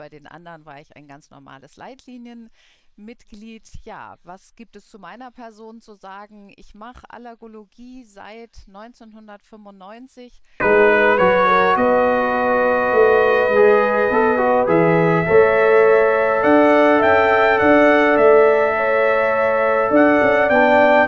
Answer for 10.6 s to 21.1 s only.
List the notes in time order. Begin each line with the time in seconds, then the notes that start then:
10.60 G#3 D#4 G#4 B4
10.89 B4
11.18 F#3 F#4 C#5
11.47 A#4
11.76 B3 B4 D#5
12.92 A3
13.49 G#3 G#4
14.10 B3 A4
14.37 F#4
14.66 E3 G#4 E5
15.25 A3 A4 C#5
16.43 D4 D5 F#5
16.99 C#4 E5 G5
17.58 D4 D5 F#5
18.17 A3 E5
18.76 C#5
19.90 D4 D5 F#5
20.21 C#4
20.49 B3 D4 G5